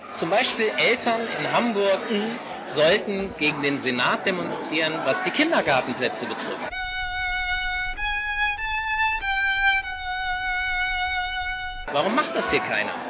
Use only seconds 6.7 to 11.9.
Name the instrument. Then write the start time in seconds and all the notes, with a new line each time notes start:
violin
6.70 F#5
7.96 G#5
8.57 A5
9.21 G5
9.82 F#5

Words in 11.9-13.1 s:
Warum macht das hier keiner?